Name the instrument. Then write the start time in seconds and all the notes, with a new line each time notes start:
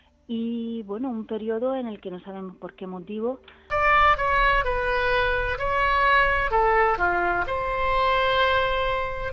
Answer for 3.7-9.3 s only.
oboe
3.70 D5
4.17 C#5
4.64 B4
5.58 C#5
6.50 A4
6.97 F4
7.46 C5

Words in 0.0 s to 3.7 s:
Y bueno, un periodo en el que no sabemos por qué motivo